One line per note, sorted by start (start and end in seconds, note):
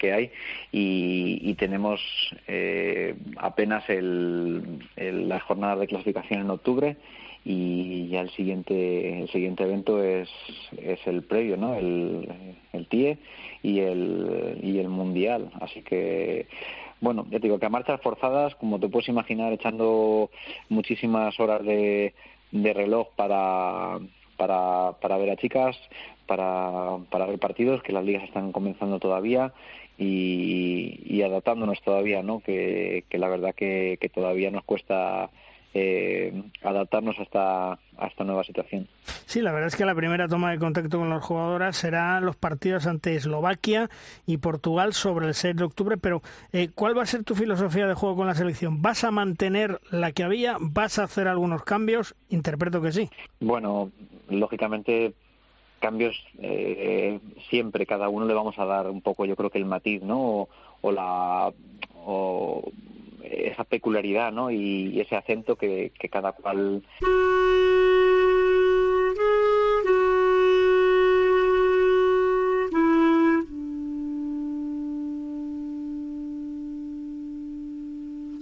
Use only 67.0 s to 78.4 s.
67.02 69.15 F#4
69.15 69.83 G#4
69.83 72.69 F#4
72.71 73.43 E4
73.43 78.41 D4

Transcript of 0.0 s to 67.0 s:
que hay y, y tenemos eh, apenas el, el, las jornadas de clasificación en octubre y ya el siguiente el siguiente evento es, es el previo no el, el TIE y el y el mundial así que bueno ya te digo que a marchas forzadas como te puedes imaginar echando muchísimas horas de, de reloj para para, para ver a chicas, para, para ver partidos, que las ligas están comenzando todavía y, y adaptándonos todavía, ¿no? Que, que la verdad que, que todavía nos cuesta eh, adaptarnos a esta, a esta nueva situación. Sí, la verdad es que la primera toma de contacto con las jugadoras será los partidos ante Eslovaquia y Portugal sobre el 6 de octubre, pero eh, ¿cuál va a ser tu filosofía de juego con la selección? ¿Vas a mantener la que había? ¿Vas a hacer algunos cambios? Interpreto que sí. Bueno, lógicamente cambios eh, siempre cada uno le vamos a dar un poco yo creo que el matiz no o, o la o esa peculiaridad no y, ese acento que, que, cada cual